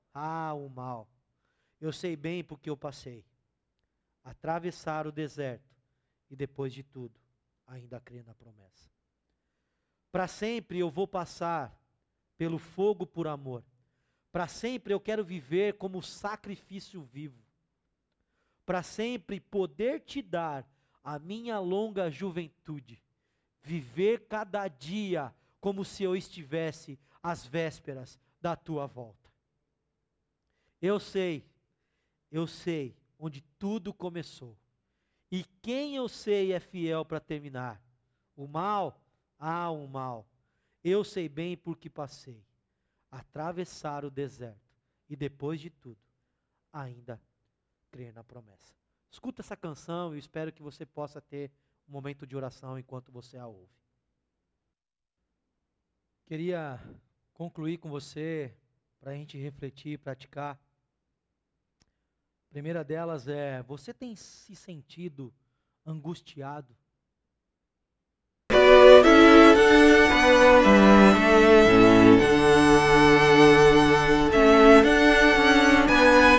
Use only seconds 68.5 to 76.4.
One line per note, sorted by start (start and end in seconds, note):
68.50 69.05 B3
68.50 69.03 F#4
68.50 69.03 B4
68.50 69.03 D5
69.03 69.55 C#4
69.03 69.56 E4
69.03 70.08 A4
69.03 69.55 E5
69.55 70.07 D4
69.55 71.68 D4
69.55 70.60 F#5
70.08 70.64 B3
70.08 71.13 B4
70.63 71.15 G3
70.63 72.18 E5
71.15 71.65 A3
71.15 75.88 A4
71.65 72.18 A2
71.65 72.20 C#4
72.18 74.31 D3
72.18 74.31 D4
72.18 74.29 F#5
74.31 74.83 A3
74.31 74.83 C#4
74.31 74.84 E5
74.83 75.36 D4
74.83 76.38 D4
74.83 75.87 F#5
75.36 75.88 C#4
75.87 76.38 B3
75.87 76.38 B4
75.87 76.38 G#5